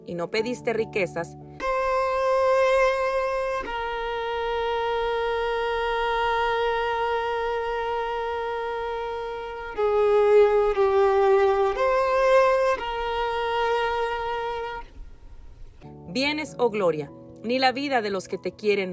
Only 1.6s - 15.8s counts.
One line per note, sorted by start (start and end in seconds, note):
1.60 3.63 C5
3.65 9.75 A#4
9.75 10.75 G#4
10.75 11.76 G4
11.76 12.77 C5
12.78 14.81 A#4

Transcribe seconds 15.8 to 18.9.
bienes o gloria, ni la vida de los que te quieren